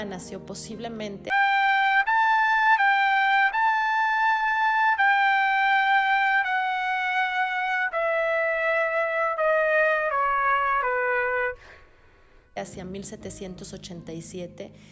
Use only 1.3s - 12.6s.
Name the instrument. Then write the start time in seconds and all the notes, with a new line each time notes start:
trumpet
1.30 G5
2.05 A5
2.78 G5
3.52 A5
4.98 G5
6.44 F#5
7.92 E5
9.37 D#5
10.10 C#5
10.82 B4